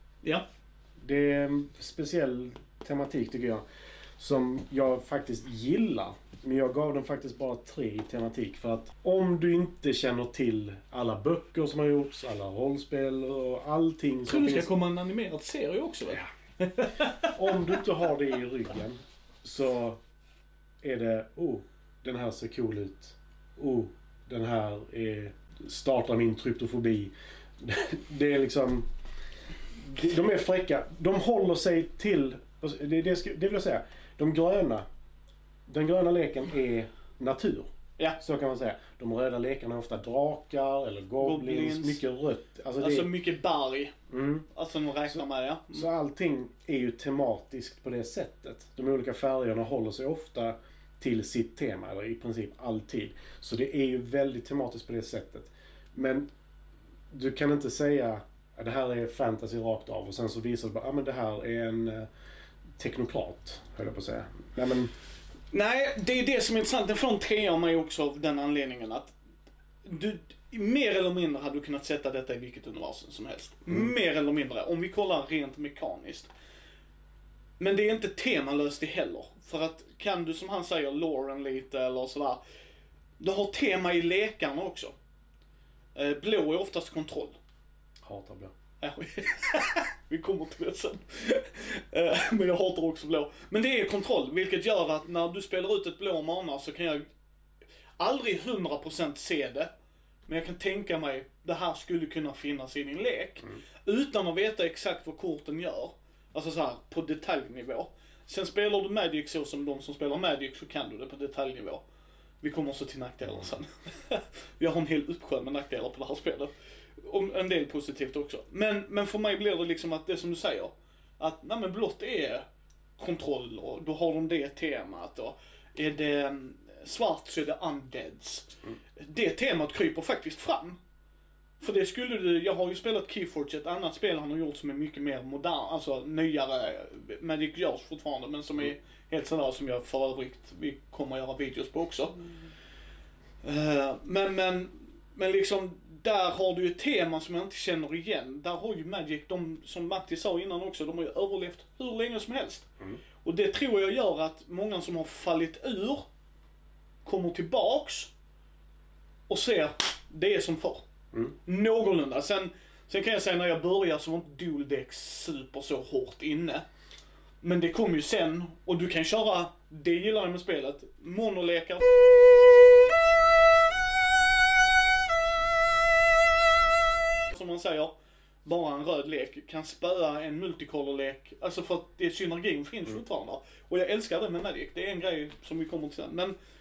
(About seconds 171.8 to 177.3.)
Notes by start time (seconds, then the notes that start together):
171.80 B4
172.89 E5
173.71 F#5
175.08 E5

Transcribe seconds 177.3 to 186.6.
som man säger. Bara en röd lek kan spöa en multicolor-lek. Alltså för att det, synergin finns fortfarande. Och jag älskar det med Magic. Det är en grej som vi kommer till sen. Men